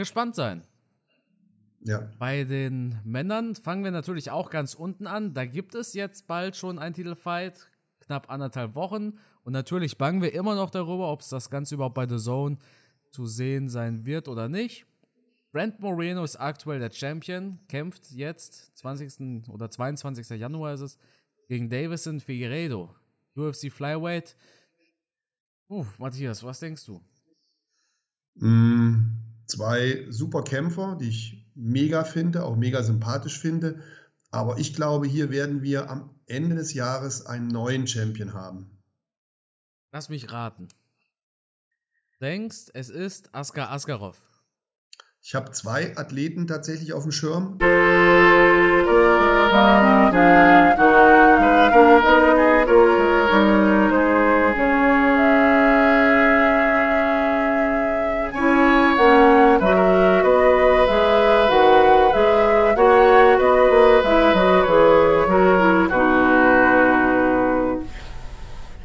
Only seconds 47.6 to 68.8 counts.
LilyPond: <<
  \new Staff \with { instrumentName = "flute" } { \time 4/4 \tempo 4 = 95 c''2 d''4 dis''4 | f''4 fis''4 f''4 dis''4 | cis''2 c''4 cis''4 | e''1~ |
e''4 gis''4 fis''4 e''4 | dis''4 e''4 fis''4 e''4 | fis''4 dis''4 e''8 dis''8 cis''4~ | cis''4 b'2. | }
  \new Staff \with { instrumentName = "oboe" } { \time 4/4 a'2 ais'2 | gis'4 fis'4 b'8 ais'4 gis'8 | ais'2 gis'2~ | gis'1~ |
gis'4 cis''2 b'16 ais'8. | b'1 | cis''4 b'2. | ais'4 fis'2. | }
  \new Staff \with { instrumentName = "clarinet" } { \time 4/4 f'2. ais8 c'8 | d'4 dis'4. d'8 dis'4 | f'4 dis'2 cis'4~ | cis'1~ |
cis'4 e'4 cis'4 fis'4~ | fis'4 gis'4 fis'4 gis'4 | fis'2 e'8 fis'8 gis'4 | fis'8 e'8 dis'2. | }
  \new Staff \with { instrumentName = "bassoon" } { \time 4/4 f2 ais8 gis8 g4 | f4 dis4 gis8 ais8 b4 | ais8 gis8 g4 gis4 cis4~ | cis1~ |
cis4 cis'4 ais4 fis4 | b4 gis4 dis4 gis4 | ais4 b8 ais8 gis8 fis8 e4 | fis4 b,2. | }
>>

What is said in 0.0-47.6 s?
gespannt sein. Ja. Bei den Männern fangen wir natürlich auch ganz unten an. Da gibt es jetzt bald schon ein Titelfight, knapp anderthalb Wochen. Und natürlich bangen wir immer noch darüber, ob es das Ganze überhaupt bei The Zone zu sehen sein wird oder nicht. Brent Moreno ist aktuell der Champion, kämpft jetzt 20. oder 22. Januar ist es gegen Davison Figueiredo. UFC Flyweight. Uh, Matthias, was denkst du? Mm, zwei super Kämpfer, die ich mega finde, auch mega sympathisch finde. Aber ich glaube, hier werden wir am Ende des Jahres einen neuen Champion haben. Lass mich raten. Denkst, es ist Askar Askarov? Ich habe zwei Athleten tatsächlich auf dem Schirm.